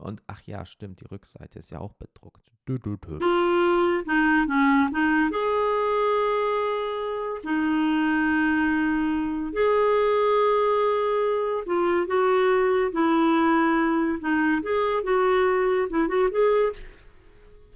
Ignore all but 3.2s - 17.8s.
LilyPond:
\new Staff \with { instrumentName = "clarinet" } { \time 4/4 \tempo 4 = 142 f'2 dis'4 cis'4 | dis'4 gis'2.~ | gis'2 dis'2~ | dis'2. gis'4~ |
gis'1 | f'4 fis'2 e'4~ | e'2 dis'4 gis'4 | fis'2 e'8 fis'8 gis'4 | }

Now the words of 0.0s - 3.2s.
Und ach ja, stimmt, die Rückseite ist ja auch bedruckt.